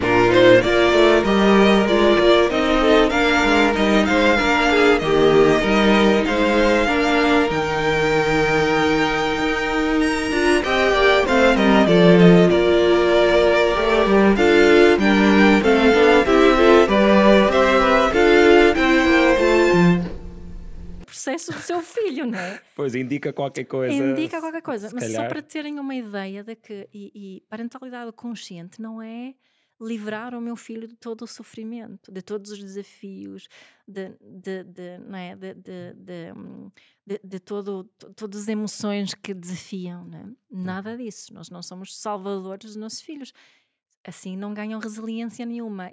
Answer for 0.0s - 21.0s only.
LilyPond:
<<
  \new Staff \with { instrumentName = "violin" } { \time 4/4 \tempo 4 = 96 ais'8 c''8 d''4 dis''4 d''4 | dis''4 f''4 dis''8 f''4. | dis''2 f''2 | g''1 |
ais''4 g''4 f''8 dis''8 d''8 dis''8 | d''2. f''4 | g''4 f''4 e''4 d''4 | e''4 f''4 g''4 a''4 | }
  \new Staff \with { instrumentName = "violin" } { \time 4/4 f'4 ais'2.~ | ais'8 a'8 ais'4. c''8 ais'8 gis'8 | g'4 ais'4 c''4 ais'4~ | ais'1~ |
ais'4 dis''8 d''8 c''8 ais'8 a'4 | ais'2. a'4 | ais'4 a'4 g'8 a'8 b'4 | c''8 b'8 a'4 c''2 | }
  \new Staff \with { instrumentName = "viola" } { \time 4/4 d'8 dis'8 f'4 g'4 f'4 | dis'4 d'4 dis'4 d'4 | ais4 dis'2 d'4 | dis'1~ |
dis'8 f'8 g'4 c'4 f'4~ | f'2 g'4 f'4 | d'4 c'8 d'8 e'8 f'8 g'4~ | g'4 f'4 e'4 f'4 | }
  \new Staff \with { instrumentName = "cello" } { \time 4/4 ais,4 ais8 a8 g4 gis8 ais8 | c'4 ais8 gis8 g8 gis8 ais4 | dis4 g4 gis4 ais4 | dis2. dis'4~ |
dis'8 d'8 c'8 ais8 a8 g8 f4 | ais2 a8 g8 d'4 | g4 a8 b8 c'4 g4 | c'4 d'4 c'8 ais8 a8 f8 | }
>>